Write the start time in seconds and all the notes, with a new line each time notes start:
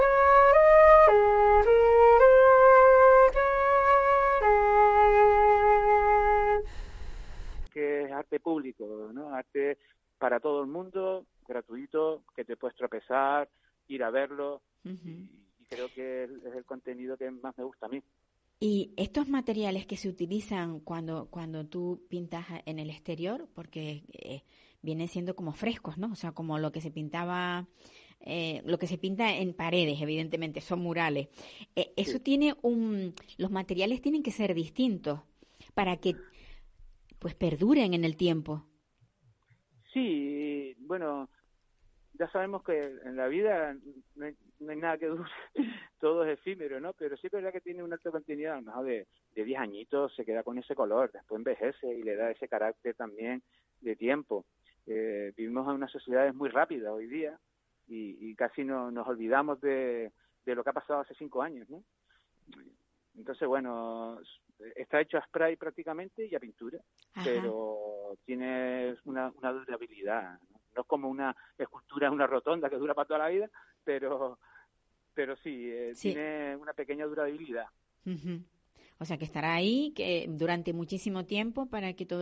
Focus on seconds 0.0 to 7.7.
0.00 C#5
0.53 D#5
1.07 G#4
1.65 A#4
2.19 C5
3.34 C#5
4.41 G#4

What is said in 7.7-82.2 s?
que es arte público, ¿no? Arte para todo el mundo, gratuito, que te puedes tropezar, ir a verlo. Y creo que es, es el contenido que más me gusta a mí. Y estos materiales que se utilizan cuando, cuando tú pintas en el exterior, porque eh, vienen siendo como frescos, ¿no? O sea, como lo que se pintaba, eh, lo que se pinta en paredes, evidentemente, son murales. Eh, eso Sí. tiene un, los materiales tienen que ser distintos para que, pues, perduren en el tiempo. Sí, bueno, ya sabemos que en la vida no hay, nada que dure, todo es efímero, ¿no? Pero sí es verdad que tiene un alto contenido, a lo mejor de, de 10 añitos se queda con ese color, después envejece y le da ese carácter también de tiempo. Eh, vivimos en una sociedad muy rápida hoy día y, y casi no, nos olvidamos de, de lo que ha pasado hace cinco años, ¿no? Entonces, bueno, está hecho a spray prácticamente y a pintura Ajá. pero tiene una, una durabilidad. ¿no? No es como una escultura una rotonda que dura para toda la vida, pero, pero sí, eh, Sí. tiene una pequeña durabilidad. O sea, que estará ahí que durante muchísimo tiempo para que todo